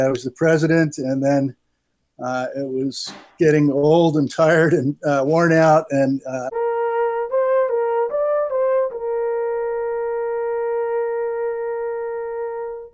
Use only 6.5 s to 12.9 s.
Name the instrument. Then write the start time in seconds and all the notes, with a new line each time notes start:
horn
6.51 A#4
7.30 C5
7.69 A#4
8.10 D5
8.50 C5
8.91 A#4